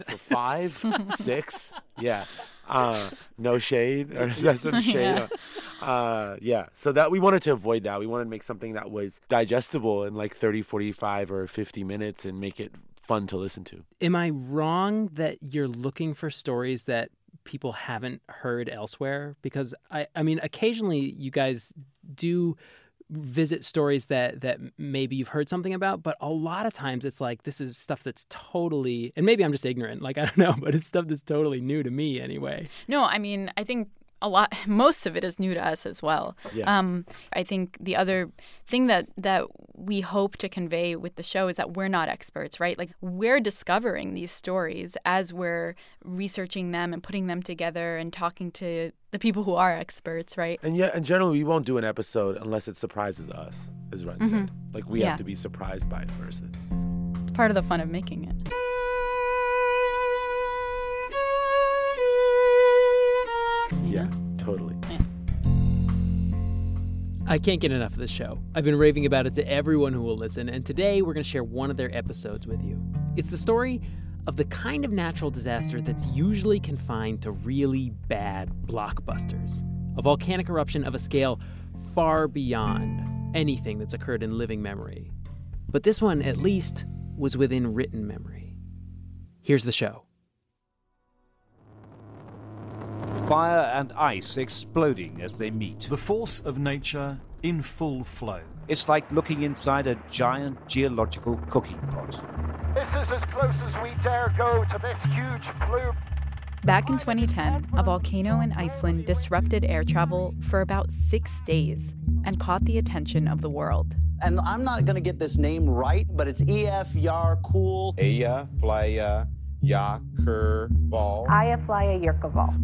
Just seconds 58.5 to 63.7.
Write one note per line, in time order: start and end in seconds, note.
58.50 61.10 B4
61.11 61.97 C#5
61.97 63.25 B4
63.25 63.69 A#4